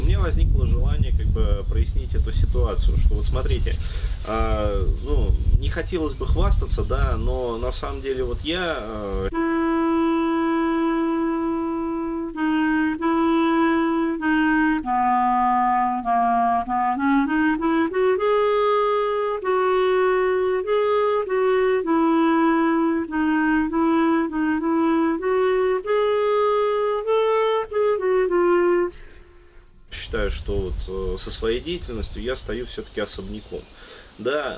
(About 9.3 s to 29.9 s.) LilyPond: \new Staff \with { instrumentName = "clarinet" } { \time 4/4 \tempo 4 = 98 e'1~ | e'4 dis'4 e'2 | dis'4 b2 ais4 | b8 cis'8 dis'8 e'8 fis'8 gis'4.~ |
gis'8 fis'2 gis'4 fis'8~ | fis'8 e'2 dis'4 e'8~ | e'8 dis'8 e'4 fis'4 gis'4~ | gis'4 a'4 gis'8 fis'8 f'4 | }